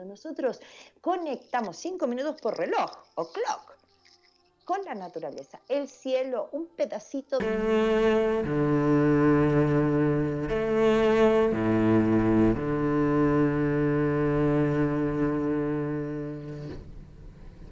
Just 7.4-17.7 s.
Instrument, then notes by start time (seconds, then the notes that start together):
cello
7.40 A3
8.44 D3
10.49 A3
11.52 A2
12.55 D3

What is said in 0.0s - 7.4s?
nosotros conectamos cinco minutos por reloj o clock, con la naturaleza, el cielo, un pedacito